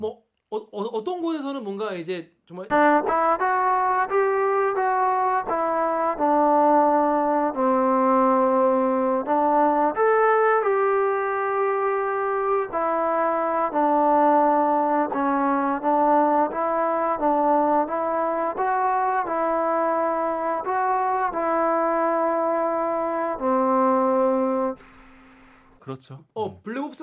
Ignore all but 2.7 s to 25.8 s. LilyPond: \new Staff \with { instrumentName = "trombone" } { \time 4/4 \tempo 4 = 87 d'8 e'8 fis'4 g'4 fis'4 | e'4 d'2 c'4~ | c'4. d'4 a'4 g'8~ | g'2~ g'8 e'4. |
d'2 cis'4 d'4 | e'4 d'4 e'4 fis'4 | e'2 fis'4 e'4~ | e'2 c'2 | }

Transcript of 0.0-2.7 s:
뭐 어, 떤 곳에서는 뭔가 이제 정말